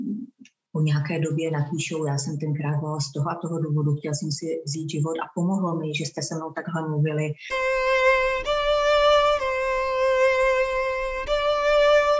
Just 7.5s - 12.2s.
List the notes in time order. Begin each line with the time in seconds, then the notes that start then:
7.50 C5
8.45 D5
9.39 C5
11.26 D5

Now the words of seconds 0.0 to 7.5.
po nějaké době napíšou, já jsem tenkrát byla z toho a toho důvodu, chtěl jsem si vzít život a pomohlo mi, že jste se mnou takhle mluvili